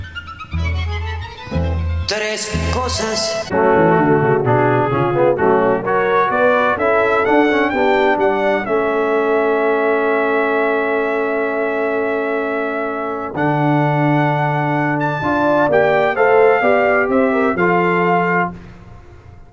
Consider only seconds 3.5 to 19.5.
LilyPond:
<<
  \new Staff \with { instrumentName = "trumpet" } { \time 4/4 \tempo 4 = 128 fis'2 gis'2 | fis'4 cis''4 d''4 e''4 | fis''4 g''4 fis''4 e''4~ | e''1~ |
e''1~ | e''4 fis''2.~ | fis''8 a''4. g''4 f''4~ | f''4 e''4 f''2 | }
  \new Staff \with { instrumentName = "horn" } { \time 4/4 cis'4 fis'2 f'4 | cis'4 ais'4 b'4 a'4~ | a'4 g'4 d''4 a'4~ | a'1~ |
a'1~ | a'1~ | a'4 d''2 c''4 | d''4 c''8 ais'8 a'2 | }
  \new Staff \with { instrumentName = "trombone" } { \time 4/4 a2 d'4 cis'8 b8 | a4 fis'2 e'4 | d'8 cis'8 d'2 cis'4~ | cis'1~ |
cis'1~ | cis'4 d'2.~ | d'4 f'4 g'4 a'4 | g'2 f'2 | }
  \new Staff \with { instrumentName = "tuba" } { \time 4/4 fis8 e8 d8 cis8 b,4 cis4 | fis2 b4 cis'4 | d'4 b4 g4 a4~ | a1~ |
a1~ | a4 d2.~ | d4 d'4 ais4 a4 | b4 c'4 f2 | }
>>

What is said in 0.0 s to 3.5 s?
Tres cosas